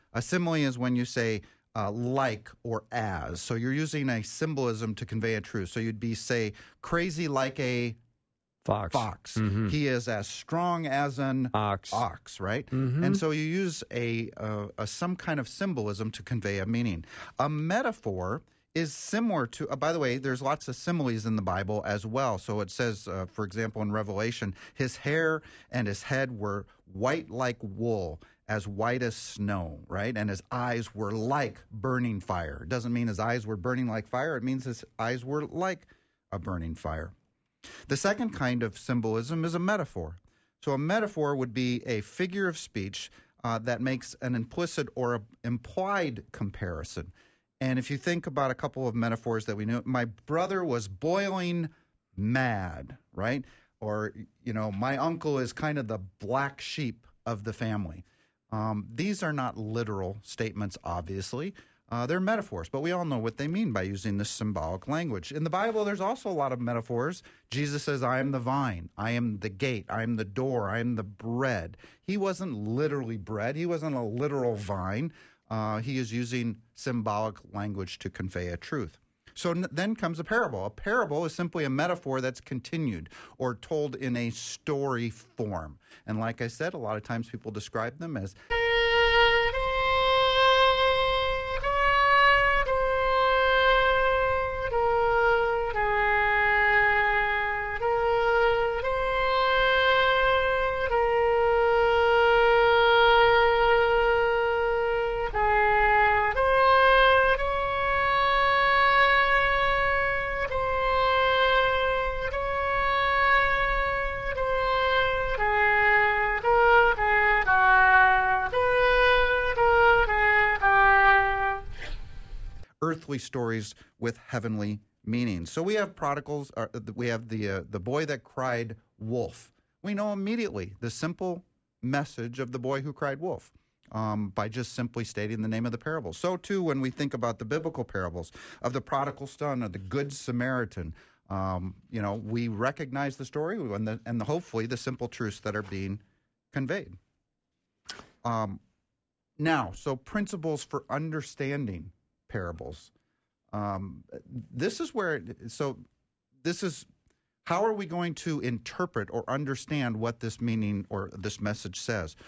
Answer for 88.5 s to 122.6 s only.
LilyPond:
\new Staff \with { instrumentName = "oboe" } { \time 4/4 \tempo 4 = 58 ais'4 c''2 cis''4 | c''2 ais'4 gis'4~ | gis'4 ais'4 c''2 | ais'1~ |
ais'16 gis'4 c''4 cis''4.~ cis''16~ | cis''4~ cis''16 c''4.~ c''16 cis''4~ | cis''4 c''4 gis'4 ais'8 gis'8 | fis'4 b'4 ais'8 gis'8 g'4 | }